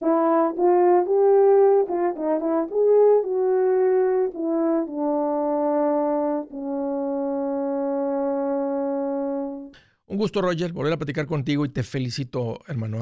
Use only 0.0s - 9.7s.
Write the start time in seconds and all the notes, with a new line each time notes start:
0.01 E4
0.57 F4
1.05 G4
1.88 F4
2.16 D#4
2.40 E4
2.71 G#4
3.23 F#4
4.34 E4
4.86 D4
6.50 C#4